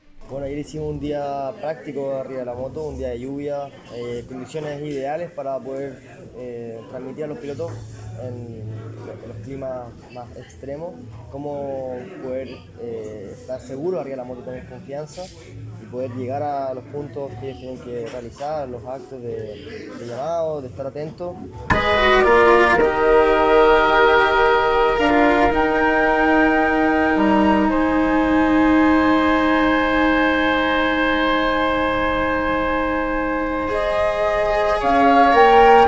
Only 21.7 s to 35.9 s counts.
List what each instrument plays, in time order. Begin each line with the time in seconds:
21.70 bassoon G#3, cello G#4, oboe B4, flute D#5
21.96 cello F#4
22.20 bassoon A#3, cello F4, oboe A#4, flute D5
22.76 bassoon D#3, cello G4, flute D#5
24.96 bassoon D4, cello A#4, flute F5
25.09 cello F4
25.50 bassoon D#4, cello D#4, flute G5
27.16 bassoon G3, flute A#5
27.69 bassoon G#3, oboe C5, flute G#5
33.68 cello G#4, flute D#5
34.79 bassoon C#4, oboe C#5, flute F5
35.31 bassoon A#3, cello A#4, flute G5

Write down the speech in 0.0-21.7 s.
Bueno, ayer hicimos un día práctico arriba de la moto, un día de lluvia, eh, condiciones ideales para poder eh, transmitir a los pilotos en, los climas más extremos, cómo poder eh, estar seguro arriba de la moto, tener confianza y poder llegar a los puntos que ellos tienen que realizar, los actos de, llamado, de estar atentos,